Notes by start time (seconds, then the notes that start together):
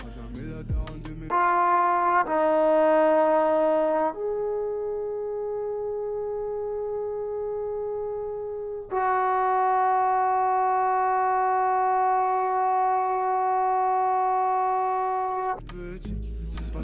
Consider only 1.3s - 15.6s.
1.30 F4
2.26 D#4
4.13 G#4
8.91 F#4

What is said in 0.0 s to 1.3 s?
seras jamais la daronne de mes